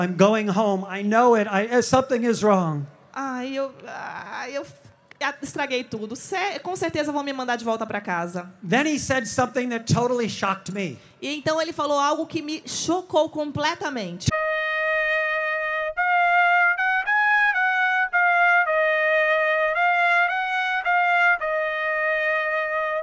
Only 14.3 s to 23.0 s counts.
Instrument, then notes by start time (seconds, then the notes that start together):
trumpet
14.30 D#5
15.96 F5
16.77 F#5
17.05 G#5
17.53 F#5
18.12 F5
18.66 D#5
19.74 F5
20.28 F#5
20.84 F5
21.40 D#5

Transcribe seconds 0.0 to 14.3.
I'm going home. I know it. I, uh, something is wrong. Ai, eu, ai, eu estraguei tudo. Com certeza vão me mandar de volta para casa. Then he said something that totally shocked me. E então ele falou algo que me chocou completamente.